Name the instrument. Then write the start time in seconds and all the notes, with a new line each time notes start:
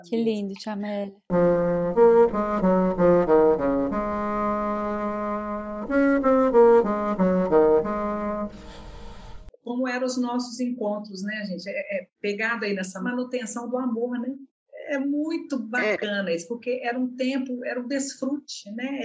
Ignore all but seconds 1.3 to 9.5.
bassoon
1.30 F3
1.94 A#3
2.32 G#3
2.61 F#3
2.97 F3
3.26 D#3
3.57 C#3
3.91 G#3
5.88 C#4
6.22 C4
6.52 A#3
6.83 G#3
7.17 F#3
7.49 D#3
7.83 G#3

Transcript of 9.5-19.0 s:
Como eram os nossos encontros, né, gente? É, é pegado aí nessa manutenção do amor, né? É muito bacana é. isso, porque era um tempo, era um desfrute, né?